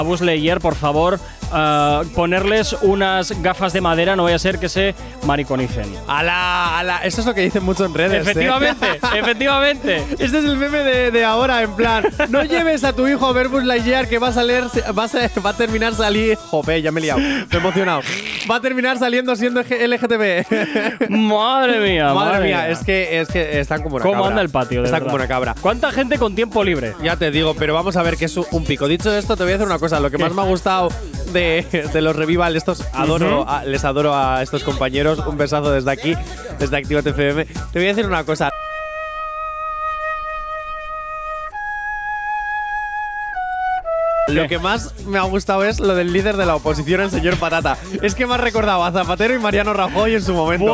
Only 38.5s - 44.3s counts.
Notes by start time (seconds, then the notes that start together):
38.50 D#5
41.52 G#5
43.33 F#5
43.84 E5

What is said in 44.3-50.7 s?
Lo que más me ha gustado es lo del líder de la oposición, el señor Patata. Es que me ha recordado a Zapatero y Mariano Rajoy en su momento.